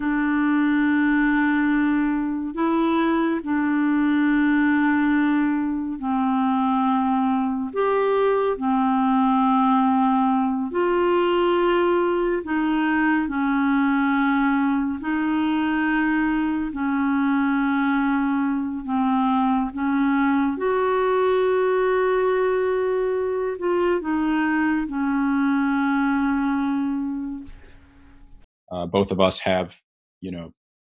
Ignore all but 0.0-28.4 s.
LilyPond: \new Staff \with { instrumentName = "clarinet" } { \time 4/4 \tempo 4 = 70 d'2. e'4 | d'2. c'4~ | c'4 g'4 c'2~ | c'8 f'2 dis'4 cis'8~ |
cis'4. dis'2 cis'8~ | cis'2 c'4 cis'4 | fis'2.~ fis'8 f'8 | dis'4 cis'2. | }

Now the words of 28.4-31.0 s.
uh, both of us have you know